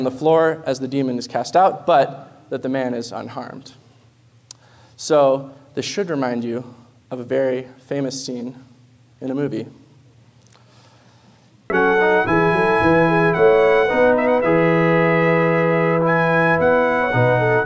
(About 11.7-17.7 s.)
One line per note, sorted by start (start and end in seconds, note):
11.70 12.24 F#3
11.70 11.97 C#4
11.70 12.24 A4
11.70 12.26 F#5
12.01 12.25 D#4
12.25 12.52 E3
12.25 13.88 E4
12.25 12.55 G#4
12.25 13.33 G#5
12.52 12.79 F#3
12.52 12.82 A4
12.81 13.35 E3
12.81 13.09 B4
13.09 13.36 G#4
13.33 13.90 A3
13.33 13.85 C#5
13.33 14.14 F#5
13.85 14.43 D#4
13.85 16.96 B4
13.91 14.43 B3
14.17 14.27 E5
14.27 14.40 F#5
14.41 16.59 E3
14.41 16.01 G#4
14.41 16.03 E5
16.01 17.09 E4
16.01 16.59 G#5
16.59 17.13 B3
16.59 17.65 F#5
17.00 17.13 C#5
17.12 17.65 B2
17.12 17.65 D#4
17.12 17.39 B4
17.39 17.65 A4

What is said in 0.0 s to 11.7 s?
the floor as the demon is cast out, but that the man is unharmed. So, this should remind you of a very famous scene in a movie.